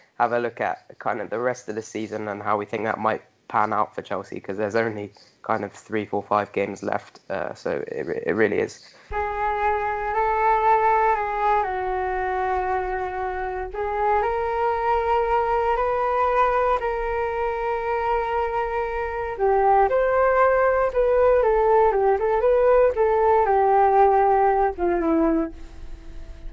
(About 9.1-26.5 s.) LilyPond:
\new Staff \with { instrumentName = "flute" } { \time 4/4 \tempo 4 = 117 gis'2 a'2 | gis'4 fis'2.~ | fis'4 gis'4 ais'2~ | ais'4 b'2 ais'4~ |
ais'1 | g'4 c''2 b'4 | a'4 g'8 a'8 b'4 a'4 | g'2~ g'8 f'8 e'4 | }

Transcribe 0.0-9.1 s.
have a look at kind of the rest of the season and how we think that might pan out for Chelsea because there's only kind of three, four, five games left, uh, so it it really is